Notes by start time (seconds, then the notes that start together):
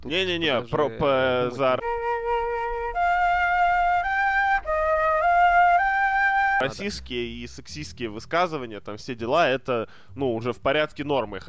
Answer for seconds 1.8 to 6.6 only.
1.80 A#4
2.94 F5
4.03 G5
4.65 D#5
5.21 F5
5.78 G5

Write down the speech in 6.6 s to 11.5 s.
российские и сексистские высказывания, там все дела, это, ну, уже в порядке нормы.